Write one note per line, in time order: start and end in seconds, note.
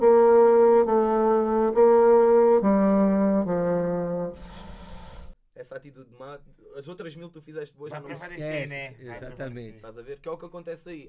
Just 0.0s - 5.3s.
0.00 0.85 A#3
0.85 1.72 A3
1.74 2.61 A#3
2.61 3.45 G3
3.45 4.32 F3